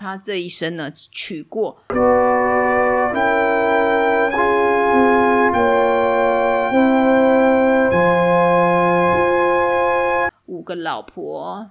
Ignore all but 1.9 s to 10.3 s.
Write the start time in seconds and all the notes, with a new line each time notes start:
1.90 B3 F#4 B4 D5
3.11 C#4 E4 A#4 G5
4.30 F4 G#4 G#5
4.92 C4
5.52 A#3 C#5 G5
6.70 C4 E4 C5
7.90 F3 F4 G#5
9.13 F4